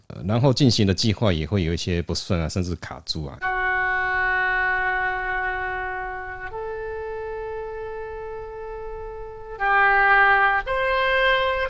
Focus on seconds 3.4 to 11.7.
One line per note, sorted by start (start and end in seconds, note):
3.41 6.50 F#4
6.50 9.58 A4
9.58 10.61 G4
10.66 11.69 C5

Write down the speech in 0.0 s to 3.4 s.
然后进行的计划也会有一些不顺啊，甚至卡住啊。